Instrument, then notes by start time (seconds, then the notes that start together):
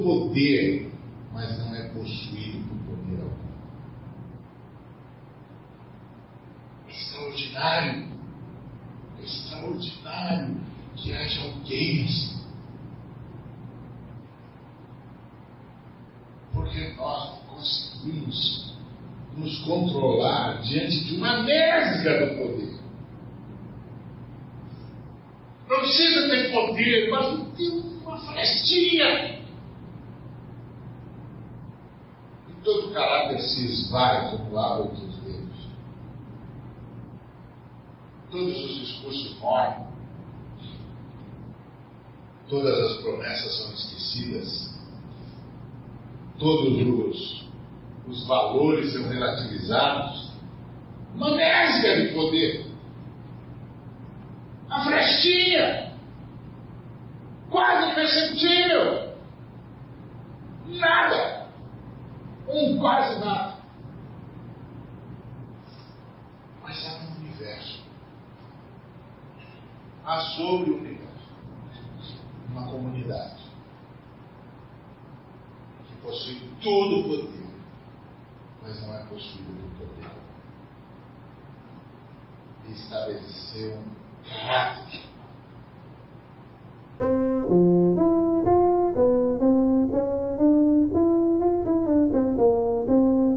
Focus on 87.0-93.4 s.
tuba
87.00 C4
87.49 F3
87.96 E4
88.45 F4
88.95 B3
89.39 C4
89.92 C#4
90.37 D4
90.94 E4
91.39 F4
91.65 E4
91.86 D4
92.12 C4
92.37 A#3
92.87 C4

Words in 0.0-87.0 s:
poder, mas não é possuído por poder algum. Extraordinário extraordinário que haja alguém assim. Porque nós não conseguimos nos controlar diante de uma nesga do poder. Não precisa ter poder, mas tem uma frestinha. E todo caráter se esvai como água dos dedos todos os discursos morrem, todas as promessas são esquecidas, todos os, os valores são relativizados. Uma de poder. A frestinha. Quase imperceptível. Nada. Um quase nada. Mas há um universo há sobre o universo uma comunidade que possui todo o poder, mas não é possuída por poder. E estabeleceu um caráter